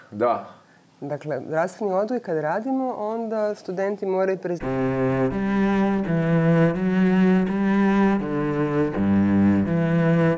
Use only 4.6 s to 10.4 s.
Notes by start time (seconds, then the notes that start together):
4.62 C3
5.31 G3
6.07 E3
6.74 F#3
7.48 G3
8.19 D3
8.97 G2
9.66 E3